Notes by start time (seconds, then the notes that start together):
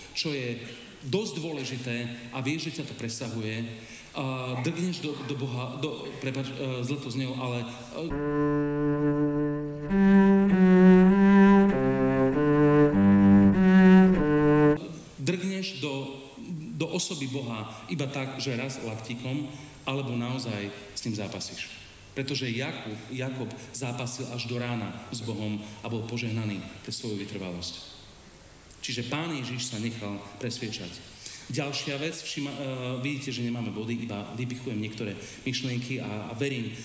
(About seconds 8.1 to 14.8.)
8.10 D3
9.89 G3
10.51 F#3
11.10 G3
11.72 C3
12.34 D3
12.93 G2
13.53 F#3
14.18 D3